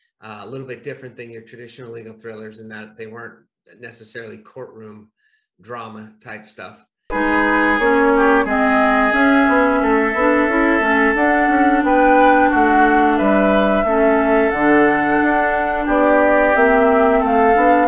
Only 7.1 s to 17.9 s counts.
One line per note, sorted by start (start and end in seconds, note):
7.10 7.79 G#3
7.10 7.79 D#4
7.10 8.11 G#4
7.10 7.77 B4
7.78 8.45 A#3
7.78 8.45 C#4
7.78 8.46 C#5
8.16 8.44 G4
8.44 9.12 G#3
8.44 9.11 C4
8.44 9.79 G#4
8.44 9.12 D#5
9.11 10.12 C#4
9.11 9.46 C#4
9.11 11.14 E5
9.48 9.81 B3
9.81 10.13 A3
9.81 11.84 A4
10.13 10.47 B3
10.13 10.49 D4
10.47 10.79 C#4
10.47 10.80 E4
10.79 11.13 A3
10.79 11.14 C#4
11.14 11.48 D4
11.14 13.85 D4
11.14 11.82 F#5
11.48 11.82 C#4
11.83 12.50 B3
11.83 12.49 B4
11.83 12.51 G5
12.49 13.20 A3
12.49 13.17 F#4
12.49 13.17 F#5
13.17 13.84 G3
13.17 13.85 B4
13.17 14.50 E5
13.84 14.51 A3
13.84 14.53 C#4
13.84 15.85 A4
14.50 15.19 D3
14.50 16.54 D4
14.50 15.85 F#5
15.22 15.87 D4
15.85 16.54 B3
15.85 17.19 G4
15.85 16.55 D5
16.54 17.22 A#3
16.54 17.54 C4
16.54 17.23 E5
17.19 17.56 A3
17.19 17.86 A4
17.19 17.87 F5
17.54 17.87 B3
17.54 17.87 D4